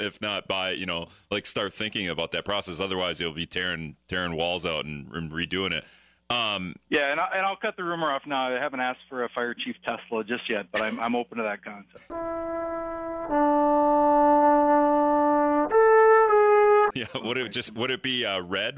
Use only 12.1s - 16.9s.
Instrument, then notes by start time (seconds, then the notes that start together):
trombone
12.10 E4
13.29 D4
15.69 A4
16.28 G#4